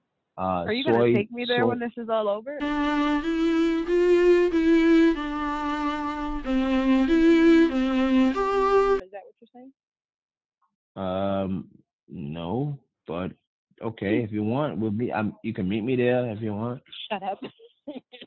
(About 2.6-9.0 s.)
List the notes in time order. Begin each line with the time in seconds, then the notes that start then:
2.60 D4
3.22 E4
3.87 F4
4.51 E4
5.15 D4
6.44 C4
7.08 E4
7.69 C4
8.34 G4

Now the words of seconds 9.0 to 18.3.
Is that what you're saying? Um, no, but okay, if you want, we'll be. Um, you can meet me there if you want. Shut up.